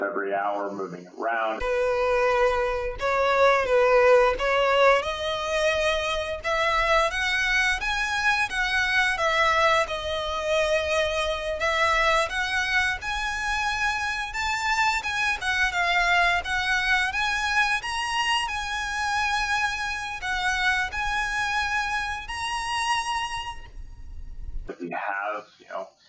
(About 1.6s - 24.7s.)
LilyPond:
\new Staff \with { instrumentName = "violin" } { \time 4/4 \tempo 4 = 87 b'2 cis''4 b'4 | cis''4 dis''2 e''4 | fis''4 gis''4 fis''4 e''4 | dis''2~ dis''8 e''4 fis''8~ |
fis''8 gis''2 a''4 gis''8 | fis''8 f''4 fis''4 gis''4 ais''8~ | ais''8 gis''2~ gis''8 fis''4 | gis''2 ais''2 | }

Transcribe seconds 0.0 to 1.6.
every hour, moving around.